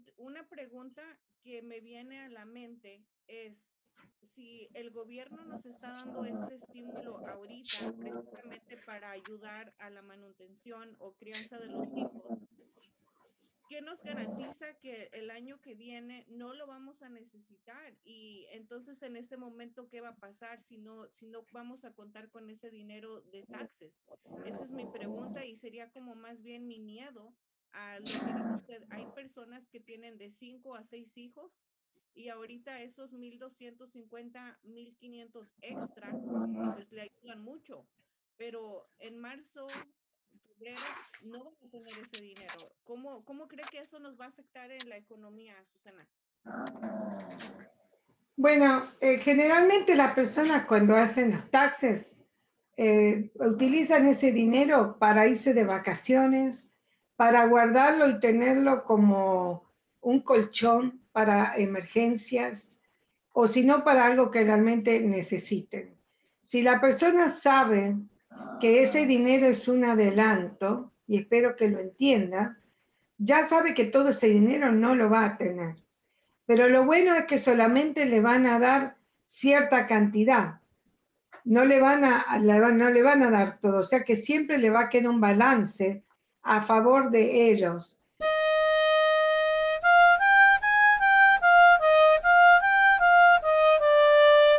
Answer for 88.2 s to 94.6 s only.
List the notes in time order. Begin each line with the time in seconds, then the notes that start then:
88.20 D#5
89.81 F5
90.19 G5
90.61 G#5
90.99 G5
91.40 F5
91.79 D#5
92.22 F5
92.61 G5
92.99 F5
93.42 D#5
93.79 D5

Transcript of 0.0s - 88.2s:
una pregunta que me viene a la mente es si el gobierno nos está dando este estímulo ahorita precisamente para ayudar a la manutención o crianza de los hijos, ¿qué nos garantiza que el año que viene no lo vamos a necesitar? Y entonces en ese momento, ¿qué va a pasar si no, si no vamos a contar con ese dinero de taxes? Esa es mi pregunta y sería como más bien mi miedo a lo que dijo usted. Hay personas que tienen de 5 a 6 hijos y ahorita esos 1.250, 1.500 extra, pues le ayudan mucho. Pero en marzo, no van a tener ese dinero. ¿Cómo, ¿Cómo cree que eso nos va a afectar en la economía, Susana? Bueno, eh, generalmente las personas cuando hacen los taxes eh, utilizan ese dinero para irse de vacaciones, para guardarlo y tenerlo como un colchón para emergencias o si no para algo que realmente necesiten. Si la persona sabe que ese dinero es un adelanto, y espero que lo entienda, ya sabe que todo ese dinero no lo va a tener. Pero lo bueno es que solamente le van a dar cierta cantidad. No le van a, no le van a dar todo, o sea que siempre le va a quedar un balance a favor de ellos.